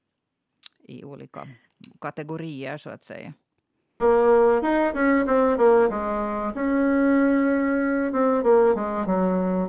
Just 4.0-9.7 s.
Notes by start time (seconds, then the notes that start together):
4.00 A#3
4.62 D#4
4.94 C#4
5.26 C4
5.57 A#3
5.89 G#3
6.54 C#4
8.12 C4
8.43 A#3
8.74 G#3
9.06 F#3